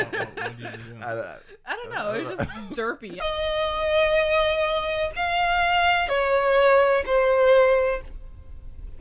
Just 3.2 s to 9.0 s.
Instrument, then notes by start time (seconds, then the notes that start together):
violin
3.20 D#5
5.16 F5
6.08 C#5
7.05 C5